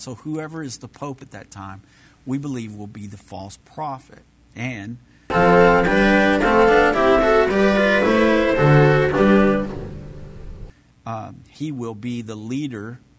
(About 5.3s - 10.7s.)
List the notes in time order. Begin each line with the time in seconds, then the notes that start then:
5.30 F3 C4 A4 F5
5.83 G3 D4 B4 G5
6.40 A3 C4 A4 F5
6.68 B3 D4
6.94 C4 E4 G4 E5
7.22 F#4 A4
7.47 G3 G4 B4 D5
7.76 F4
8.02 A3 E4 C5
8.56 D3 F#4 A4
9.11 G3 D4 G4 B4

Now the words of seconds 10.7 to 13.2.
uh, he will be the leader